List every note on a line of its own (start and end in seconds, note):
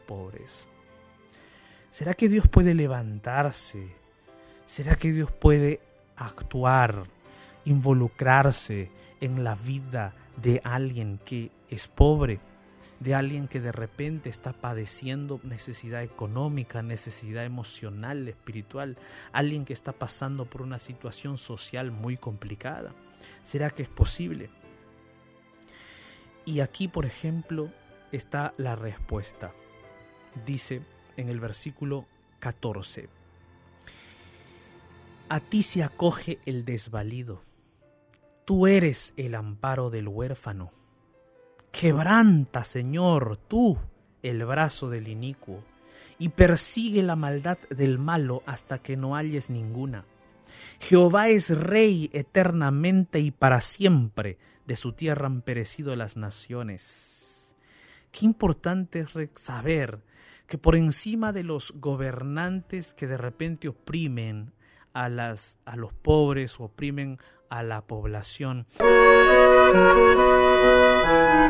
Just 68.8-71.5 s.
68.80 69.25 A#3
68.80 71.05 F#4
68.80 69.25 C#5
68.80 69.49 C#5
69.25 69.72 B3
69.25 69.68 D#5
69.50 69.72 B4
69.68 69.93 F#3
69.68 69.94 A#4
69.68 70.13 C#5
69.93 70.14 A#3
69.93 70.16 C#5
70.14 70.59 B3
70.14 71.49 B4
70.14 71.04 D#5
70.59 71.02 B2
71.02 71.47 E3
71.02 71.27 E4
71.02 71.48 G#5
71.27 71.49 D#4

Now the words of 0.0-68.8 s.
pobres. ¿Será que Dios puede levantarse? ¿Será que Dios puede actuar, involucrarse en la vida de alguien que es pobre? De alguien que de repente está padeciendo necesidad económica, necesidad emocional, espiritual, alguien que está pasando por una situación social muy complicada. ¿Será que es posible? Y aquí, por ejemplo, está la respuesta. Dice en el versículo 14, a ti se acoge el desvalido, tú eres el amparo del huérfano Quebranta, Señor, tú el brazo del inicuo, y persigue la maldad del malo hasta que no halles ninguna. Jehová es rey eternamente y para siempre, de su tierra han perecido las naciones. Qué importante es saber que por encima de los gobernantes que de repente oprimen a, las, a los pobres, oprimen a la población,